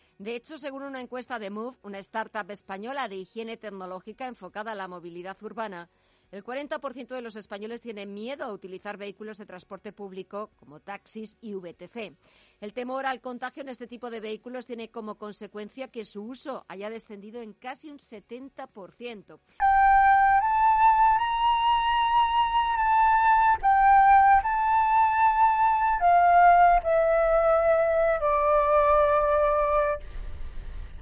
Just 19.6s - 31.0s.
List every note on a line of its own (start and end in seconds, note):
19.60 20.40 G5
20.40 21.17 A5
21.17 22.76 A#5
22.76 23.56 A5
23.62 24.42 G5
24.43 26.00 A5
26.00 26.80 F5
26.83 28.19 E5
28.19 29.99 D5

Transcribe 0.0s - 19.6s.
De hecho, según una encuesta de Move, una startup española de higiene tecnológica enfocada a la movilidad urbana, el 40% de los españoles tienen miedo a utilizar vehículos de transporte público como taxis y VTC. El temor al contagio en este tipo de vehículos tiene como consecuencia que su uso haya descendido en casi un 70%.